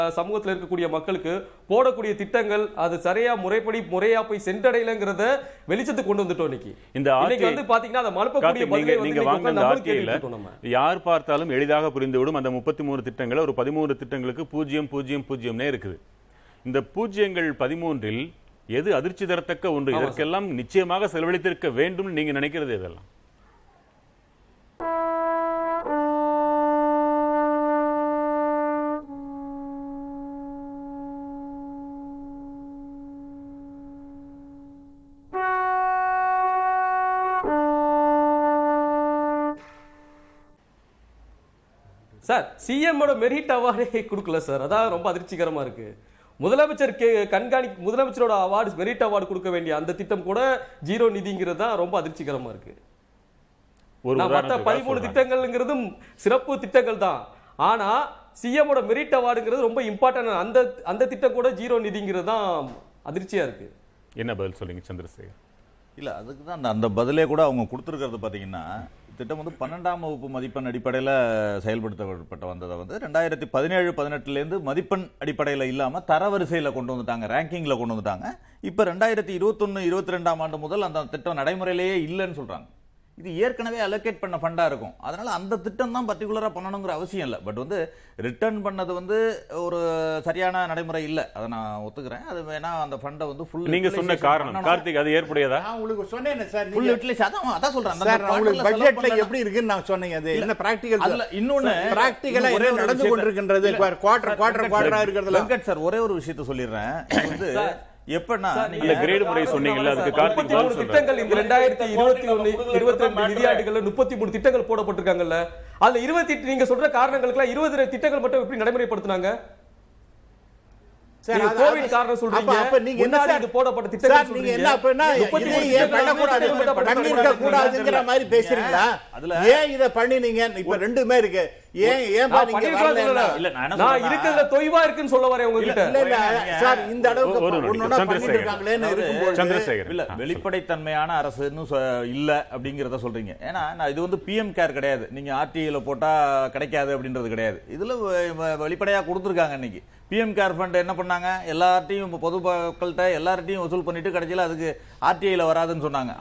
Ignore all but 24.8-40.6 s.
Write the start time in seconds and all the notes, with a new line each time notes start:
24.80 E4
25.86 D4
29.02 C#4
35.33 F#4
37.46 D4